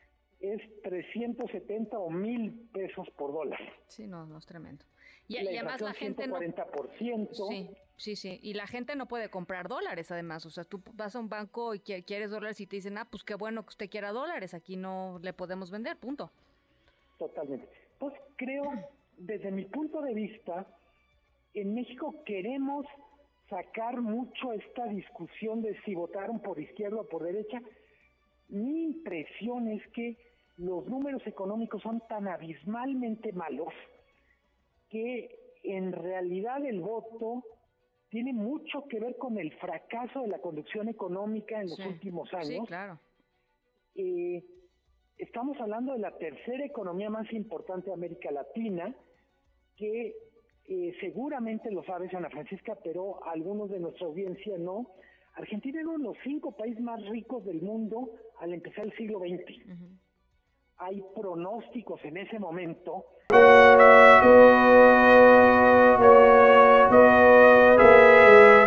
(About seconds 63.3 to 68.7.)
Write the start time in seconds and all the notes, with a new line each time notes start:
63.30 A#3 F#4 C#5 F#5
63.78 E5
64.21 B3 B4 D#5
65.98 A#3 C#5
66.89 B3 B4 D#5
67.77 A#3 G#4 E5
68.25 G#3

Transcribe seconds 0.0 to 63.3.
es 370 o 1000 pesos por dólar. Sí, no, no es tremendo. Y, además la gente no... Sí, sí, sí. Y la gente no puede comprar dólares además. O sea, tú vas a un banco y quieres dólares y te dicen, ah, pues qué bueno que usted quiera dólares. Aquí no le podemos vender, punto. Totalmente. Pues creo, desde mi punto de vista, en México queremos sacar mucho esta discusión de si votaron por izquierda o por derecha. Mi impresión es que los números económicos son tan abismalmente malos que en realidad el voto tiene mucho que ver con el fracaso de la conducción económica en los últimos años. Sí, claro. Eh, estamos hablando de la tercera economía más importante de América Latina, que eh, seguramente lo sabes, Ana Francisca, pero algunos de nuestra audiencia no. Argentina era uno de los cinco países más ricos del mundo al empezar el siglo XX. Hay pronósticos en ese momento